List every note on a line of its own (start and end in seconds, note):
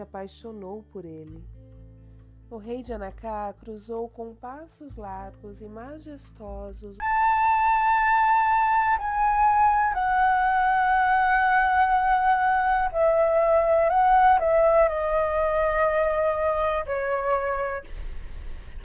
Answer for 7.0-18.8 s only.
7.00 8.97 A5
8.98 9.94 G#5
9.94 12.89 F#5
12.92 13.89 E5
13.89 14.38 F#5
14.39 14.88 E5
14.88 16.85 D#5
16.85 17.84 C#5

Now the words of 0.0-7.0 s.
apaixonou por ele. O rei de Anacá cruzou com passos largos e majestosos